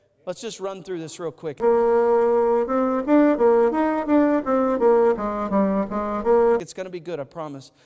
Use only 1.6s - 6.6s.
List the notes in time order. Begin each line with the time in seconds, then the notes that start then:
1.60 A#3
2.66 C4
3.06 D4
3.37 A#3
3.71 D#4
4.06 D4
4.45 C4
4.79 A#3
5.16 G#3
5.50 G3
5.90 G#3
6.23 A#3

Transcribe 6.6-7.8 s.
It's going to be good, I promise.